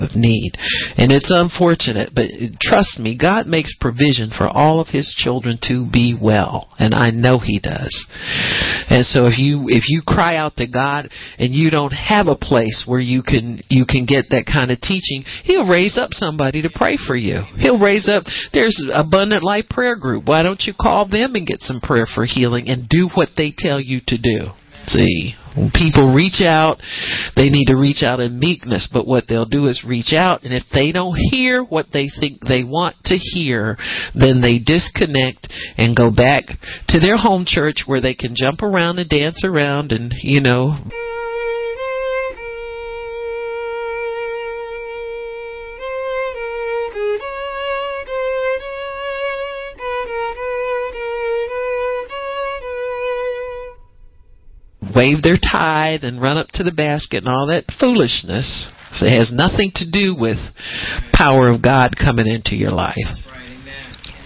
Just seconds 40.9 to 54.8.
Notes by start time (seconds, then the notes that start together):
40.90 A#4
41.75 C5
42.35 A#4
45.78 C5
46.34 A#4
46.93 G#4
47.19 C#5
48.07 C5
48.59 C#5
49.78 B4
50.06 A#4
50.35 B4
50.93 A#4
51.48 B4
52.09 C#5
52.61 B4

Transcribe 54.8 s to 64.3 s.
wave their tithe and run up to the basket and all that foolishness. So it has nothing to do with power of God coming into your life.